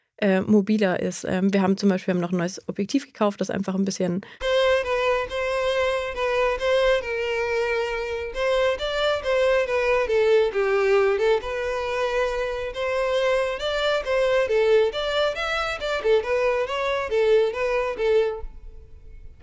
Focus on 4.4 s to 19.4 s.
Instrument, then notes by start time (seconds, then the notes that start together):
violin
4.41 C5
4.83 B4
5.29 C5
6.14 B4
6.59 C5
7.01 A#4
8.34 C5
8.78 D5
9.23 C5
9.66 B4
10.07 A4
10.52 G4
11.18 A4
11.41 B4
12.74 C5
13.59 D5
14.04 C5
14.48 A4
14.92 D5
15.35 E5
15.80 D5
16.02 A4
16.23 B4
16.66 C#5
17.09 A4
17.52 B4
17.97 A4